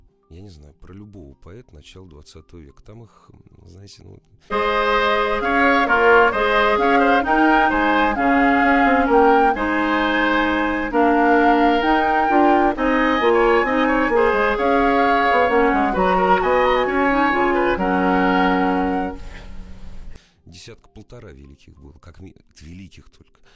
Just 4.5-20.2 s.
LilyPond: <<
  \new Staff \with { instrumentName = "flute" } { \time 4/4 \tempo 4 = 131 dis''2 f''4 cis''4 | dis''4 f''4 g''4 gis''4 | f''2 g''4 gis''4~ | gis''2 f''2 |
g''2 gis''2~ | gis''2 f''2 | fis''4 ais''4 gis''8 ais''16 gis''4~ gis''16~ | gis''4 fis''2. | }
  \new Staff \with { instrumentName = "oboe" } { \time 4/4 c''2 cis''4 f'4 | c''4 cis''8 c''8 ais'4 c''4 | gis'2 ais'4 c''4~ | c''2 ais'2~ |
ais'2 dis''4~ dis''16 cis''8. | dis''8 cis''8 c''4 cis''2~ | cis''4 b'8 ais'8 dis''4 cis''4~ | cis''8 b'8 ais'2. | }
  \new Staff \with { instrumentName = "clarinet" } { \time 4/4 gis'2. ais'4 | gis'2 dis'2 | cis'2. dis'4~ | dis'2 d'2 |
dis'4 f'4 dis'4 f'4 | dis'4 gis'2. | cis'4 fis'2~ fis'8 dis'8 | f'4 cis'2. | }
  \new Staff \with { instrumentName = "bassoon" } { \time 4/4 gis2 cis'4 ais4 | gis4 cis'4 dis'4 gis4 | cis4 cis'8 c'8 ais4 gis4~ | gis2 ais2 |
dis'4 d'4 c'4 ais4 | c'4 ais8 gis8 cis'4. b8 | ais8 gis8 fis4 b4 cis'4 | cis4 fis2. | }
>>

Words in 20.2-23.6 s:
десятка-полтора великих было, как великих только.